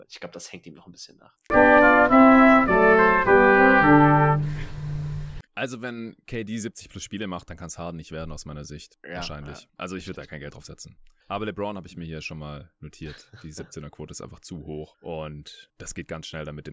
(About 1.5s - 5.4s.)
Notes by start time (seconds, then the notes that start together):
1.50 B3 D4 G4 D5
1.81 F4
2.07 C4 E4 E5
2.64 F#3 A3 A4 D5
2.97 C5
3.25 G3 B3 G4 B4
3.55 C4
3.81 D3 D4 A4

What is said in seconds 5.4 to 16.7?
Also, wenn KD 70 plus Spiele macht, dann kann es Harden nicht werden aus meiner Sicht. Ja, Wahrscheinlich. Ja. Also, ich würde da kein Geld drauf setzen. Aber LeBron habe ich mir hier schon mal notiert. Die 17er Quote ist einfach zu hoch und das geht ganz schnell dann mit dem